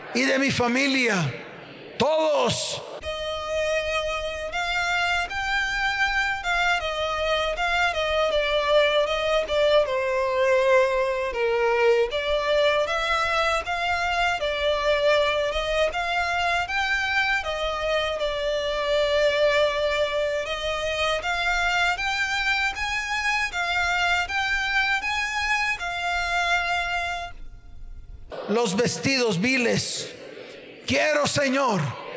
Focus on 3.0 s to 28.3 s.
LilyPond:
\new Staff \with { instrumentName = "violin" } { \time 4/4 \tempo 4 = 79 dis''2 f''4 g''4~ | g''8 f''8 dis''4 f''8 dis''8 d''4 | dis''8 d''8 c''2 ais'4 | d''4 e''4 f''4 d''4~ |
d''8 dis''8 f''4 g''4 dis''4 | d''2. dis''4 | f''4 g''4 gis''4 f''4 | g''4 gis''4 f''2 | }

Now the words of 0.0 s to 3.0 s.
y de mi familia todos